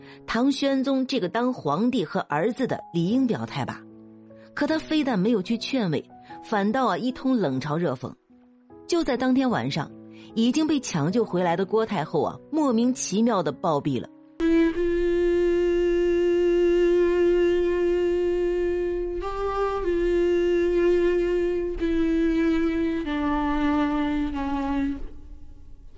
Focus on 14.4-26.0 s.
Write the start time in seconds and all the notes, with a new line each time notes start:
14.40 E4
14.75 F4
19.21 G4
19.83 F4
21.80 E4
23.05 D4
24.32 C#4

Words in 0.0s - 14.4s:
唐玄宗这个当皇帝和儿子的理应表态吧，可他非但没有去劝慰，反倒啊一通冷嘲热讽。就在当天晚上，已经被抢救回来的郭太后啊莫名其妙的暴毙了。